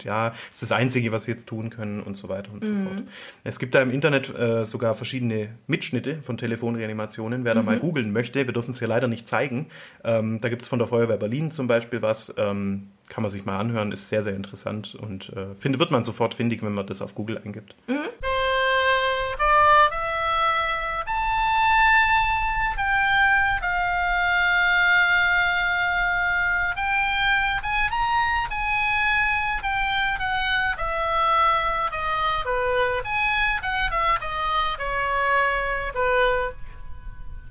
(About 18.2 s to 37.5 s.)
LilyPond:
\new Staff \with { instrumentName = "oboe" } { \time 4/4 \tempo 4 = 105 c''2 d''4 e''4~ | e''4 a''2. | g''4. f''2~ f''8~ | f''2. g''4~ |
g''8 gis''8 ais''4 gis''2 | g''4 fis''4 e''2 | dis''4 b'4 gis''4 fis''8 e''8 | dis''4 cis''2 b'4 | }